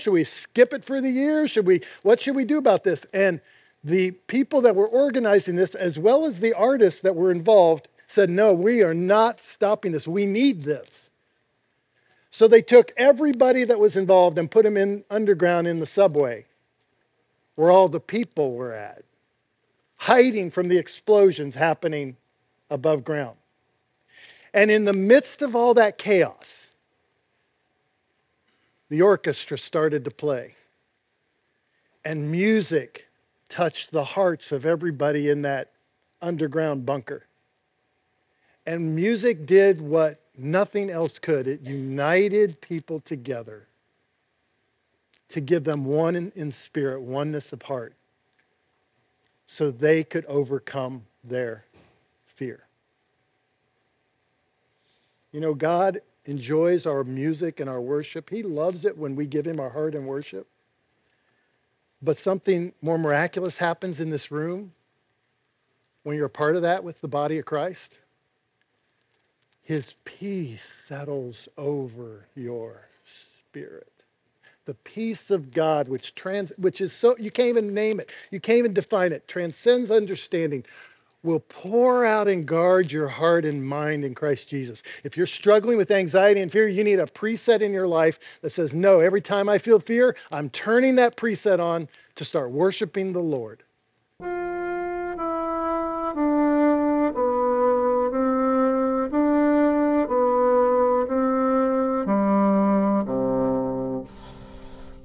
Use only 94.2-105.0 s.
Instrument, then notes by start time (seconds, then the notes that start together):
bassoon
94.20 F4
95.16 E4
96.14 D4
97.14 B3
98.10 C4
99.11 D4
100.07 B3
101.07 C4
102.06 G3
103.04 C3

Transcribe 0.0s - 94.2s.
Should we skip it for the year? Should we? What should we do about this? And the people that were organizing this, as well as the artists that were involved, said, No, we are not stopping this. We need this. So they took everybody that was involved and put them in underground in the subway where all the people were at, hiding from the explosions happening above ground. And in the midst of all that chaos, the orchestra started to play. And music touched the hearts of everybody in that underground bunker. And music did what nothing else could it united people together to give them one in, spirit, oneness of heart, so they could overcome their fear. You know, God enjoys our music and our worship. He loves it when we give Him our heart and worship. But something more miraculous happens in this room when you're a part of that with the body of Christ. His peace settles over your spirit. The peace of God, which, trans, which is so, you can't even name it, you can't even define it, transcends understanding, will pour out and guard your heart and mind in Christ Jesus. If you're struggling with anxiety and fear, you need a preset in your life that says, No, every time I feel fear, I'm turning that preset on to start worshiping the Lord.